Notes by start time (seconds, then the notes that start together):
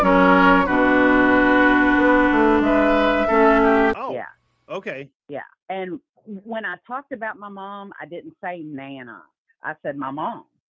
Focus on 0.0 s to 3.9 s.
0.00 F#3 C#4 A#4 C#5
0.66 B2 D4 F#4 B4
1.96 B3
2.31 A3
2.60 G#3 B4 E5
3.27 A3 C#4 A4
3.63 G4